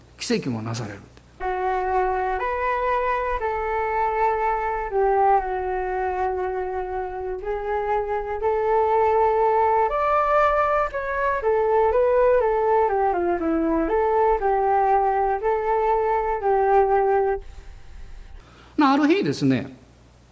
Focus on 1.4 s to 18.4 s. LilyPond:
\new Staff \with { instrumentName = "flute" } { \time 4/4 \tempo 4 = 120 fis'2 b'2 | a'2. g'4 | fis'1 | gis'2 a'2~ |
a'4 d''2 cis''4 | a'4 b'4 a'4 g'8 f'8 | e'4 a'4 g'2 | a'2 g'2 | }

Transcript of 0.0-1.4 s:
奇跡もなされる。